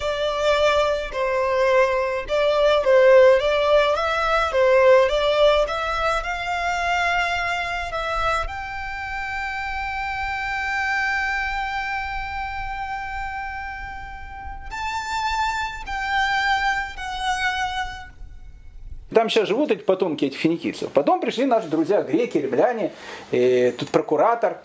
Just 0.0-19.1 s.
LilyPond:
\new Staff \with { instrumentName = "violin" } { \time 4/4 \tempo 4 = 106 d''2 c''2 | d''4 c''4 d''4 e''4 | c''4 d''4 e''4 f''4~ | f''2 e''4 g''4~ |
g''1~ | g''1~ | g''2 a''2 | g''2 fis''2 | }